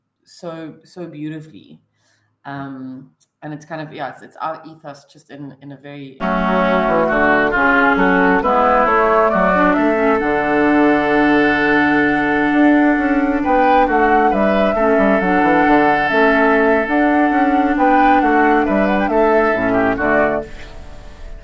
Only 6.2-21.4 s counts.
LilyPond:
<<
  \new Staff \with { instrumentName = "flute" } { \time 4/4 \tempo 4 = 135 fis'2. gis'4 | a'4 b'4 cis''4 d''4 | e''4 fis''2.~ | fis''1~ |
fis''16 g''4 fis''4 e''4.~ e''16~ | e''16 fis''2 e''4.~ e''16 | fis''2 g''4 fis''4 | e''8 fis''16 g''16 e''2 d''4 | }
  \new Staff \with { instrumentName = "oboe" } { \time 4/4 cis'2 fis'4 f'4 | fis'4 e'2 fis'4 | a'1~ | a'1~ |
a'16 b'4 fis'4 b'4 a'8.~ | a'1~ | a'2 b'4 fis'4 | b'4 a'4. g'8 fis'4 | }
  \new Staff \with { instrumentName = "clarinet" } { \time 4/4 a2. cis'4~ | cis'4 b4 a4. d'8~ | d'8 cis'8 d'2.~ | d'1~ |
d'2.~ d'16 cis'8.~ | cis'16 d'2 cis'4.~ cis'16 | d'1~ | d'2 cis'4 a4 | }
  \new Staff \with { instrumentName = "bassoon" } { \time 4/4 fis4. e8 d4 cis4 | fis4 gis4 a4 fis4 | a4 d2.~ | d2~ d16 d'4 cis'8.~ |
cis'16 b4 a4 g4 a8 g16~ | g16 fis8 e8 d4 a4.~ a16 | d'4 cis'4 b4 a4 | g4 a4 a,4 d4 | }
>>